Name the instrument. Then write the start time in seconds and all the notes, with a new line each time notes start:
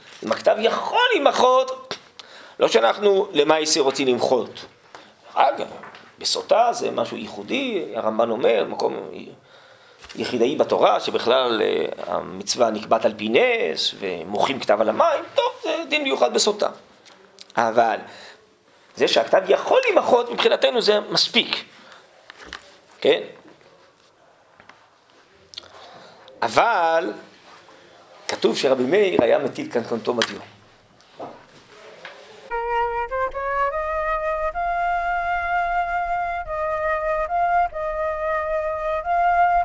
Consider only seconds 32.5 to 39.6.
flute
32.50 A#4
33.10 C5
33.33 C#5
33.70 D#5
34.53 F5
36.45 D#5
37.28 F5
37.71 D#5
39.03 F5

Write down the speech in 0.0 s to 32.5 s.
אם הכתב יכול להימחות, לא שאנחנו למעשה רוצים למחות. אגב, בסוטה זה משהו ייחודי, הרמב"ן אומר, מקום יחידאי בתורה, שבכלל אה, המצווה נקבעת על פי נס, ומוחים כתב על המים, טוב, זה דין מיוחד בסוטה. אבל זה שהכתב יכול להימחות, מבחינתנו זה מספיק. כן? אבל כתוב שרבי מאיר היה מטיל כאן קונטום הדיון.